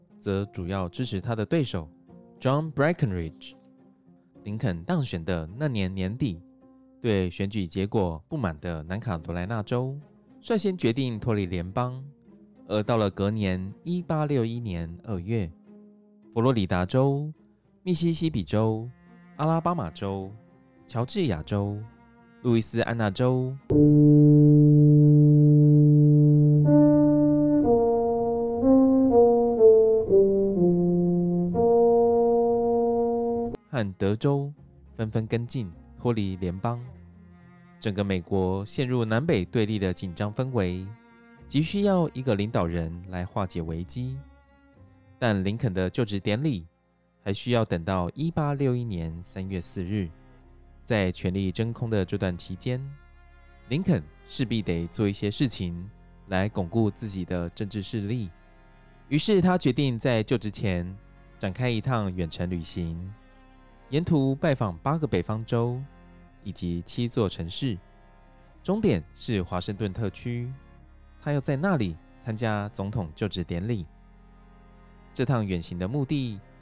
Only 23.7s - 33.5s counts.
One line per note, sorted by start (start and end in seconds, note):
23.70 26.64 D3
26.64 27.62 D4
27.63 28.61 A#3
28.61 29.10 C4
29.10 29.57 A#3
29.57 30.06 A3
30.08 30.55 G3
30.55 31.54 F3
31.54 33.50 A#3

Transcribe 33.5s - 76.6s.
和德州纷纷跟进脱离联邦，整个美国陷入南北对立的紧张氛围，急需要一个领导人来化解危机。但林肯的就职典礼还需要等到一八六一年三月四日。在权力真空的这段期间，林肯势必得做一些事情来巩固自己的政治势力。于是他决定在就职前展开一趟远程旅行。沿途拜访八个北方州以及七座城市，终点是华盛顿特区。他要在那里参加总统就职典礼。这趟远行的目的，